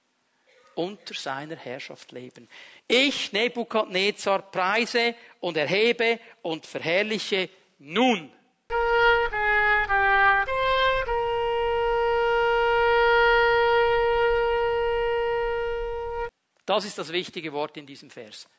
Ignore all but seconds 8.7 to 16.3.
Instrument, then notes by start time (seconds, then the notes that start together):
oboe
8.70 A#4
9.31 G#4
9.88 G4
10.47 C5
11.06 A#4